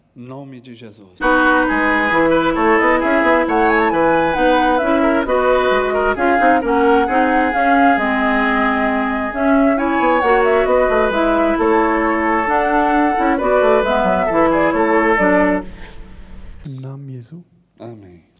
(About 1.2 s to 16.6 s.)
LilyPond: <<
  \new Staff \with { instrumentName = "flute" } { \time 4/4 \tempo 4 = 133 b'2. cis''8 dis''8 | e''4 fis''8 gis''16 a''16 gis''4 fis''4 | e''4 dis''2 f''4 | fis''2 f''4 dis''4~ |
dis''2 e''4 gis''4 | fis''8 e''8 dis''4 e''4 cis''4~ | cis''4 fis''2 d''4 | e''4. d''8 cis''4 d''4 | }
  \new Staff \with { instrumentName = "oboe" } { \time 4/4 fis'4 gis'4. b'8 a'4 | gis'4 cis''4 b'2~ | b'8 ais'8 b'4. ais'8 gis'4 | ais'4 gis'2.~ |
gis'2. cis''4~ | cis''4 b'2 a'4~ | a'2. b'4~ | b'4 a'8 gis'8 a'2 | }
  \new Staff \with { instrumentName = "clarinet" } { \time 4/4 dis'2 e'2~ | e'2. dis'4 | e'4 fis'2 f'8 dis'8 | cis'4 dis'4 cis'4 c'4~ |
c'2 cis'4 e'4 | fis'2 e'2~ | e'4 d'4. e'8 fis'4 | b4 e'2 d'4 | }
  \new Staff \with { instrumentName = "bassoon" } { \time 4/4 b4 gis4 e4 a8 b8 | cis'8 b8 a4 e4 b4 | cis'4 b4 gis4 cis'8 c'8 | ais4 c'4 cis'4 gis4~ |
gis2 cis'4. b8 | ais4 b8 a8 gis4 a4~ | a4 d'4. cis'8 b8 a8 | gis8 fis8 e4 a4 fis4 | }
>>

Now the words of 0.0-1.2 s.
Nome de Jesus.